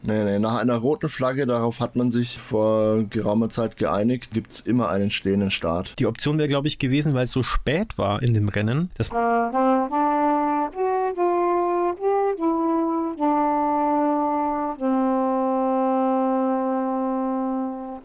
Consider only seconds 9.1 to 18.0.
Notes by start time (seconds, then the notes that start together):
9.11 A#3
9.51 C4
9.88 D4
10.72 F#4
11.13 F4
11.96 G4
12.34 E4
13.15 D4
14.76 C4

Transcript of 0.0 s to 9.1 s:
Nee, nee, nach einer roten Flagge, darauf hat man sich vor geraumer Zeit geeinigt, gibt es immer einen stehenden Start. Die Option wäre, glaube ich, gewesen, weil es so spät war in dem Rennen, dass